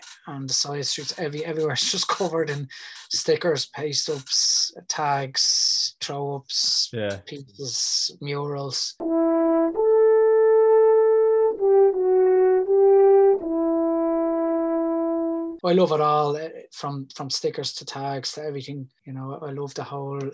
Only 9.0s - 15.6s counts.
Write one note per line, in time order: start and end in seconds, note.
9.00 9.73 E4
9.74 11.57 A4
11.57 11.92 G4
11.92 12.65 F#4
12.65 13.38 G4
13.40 15.59 E4